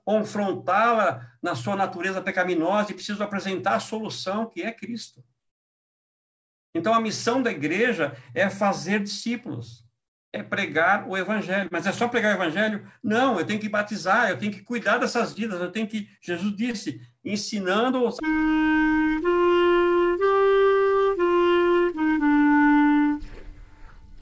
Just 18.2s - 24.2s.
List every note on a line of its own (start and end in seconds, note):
18.20 19.20 D#4
19.21 20.18 F4
20.18 21.16 G4
21.16 21.91 F4
21.94 22.19 D#4
22.19 23.19 D4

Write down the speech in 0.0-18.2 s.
confrontá-la na sua natureza pecaminosa e preciso apresentar a solução, que é Cristo. Então, a missão da igreja é fazer discípulos, é pregar o evangelho. Mas é só pregar o evangelho? Não, eu tenho que batizar, eu tenho que cuidar dessas vidas, eu tenho que, Jesus disse, ensinando-os